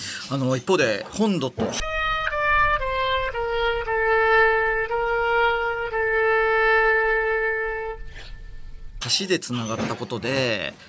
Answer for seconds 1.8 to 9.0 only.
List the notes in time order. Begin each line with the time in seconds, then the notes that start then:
1.80 D#5
2.30 D5
2.79 C5
3.33 A#4
3.85 A4
4.89 A#4
5.91 A4